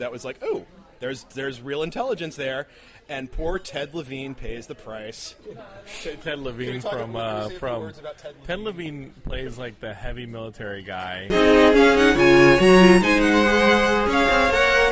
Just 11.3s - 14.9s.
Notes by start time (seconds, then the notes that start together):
11.30 C4 D#4 G#4 D#5
11.73 C#4 F5
11.95 D#4 F#5
12.14 C#3 F4 C#5 G#5
12.58 F#3 F#4 A#5
12.79 F4
13.00 G#3 D#4 C5 G#5
13.20 F#5
13.45 G#4
14.06 C#4 C#5 F5
14.29 C4
14.49 A#3 A#4 F#5